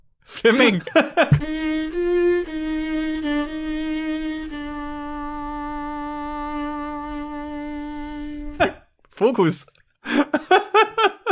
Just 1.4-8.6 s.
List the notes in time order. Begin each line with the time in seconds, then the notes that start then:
1.40 D#4
1.92 F4
2.47 D#4
3.22 D4
3.46 D#4
4.50 D4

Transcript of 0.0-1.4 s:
Flemming.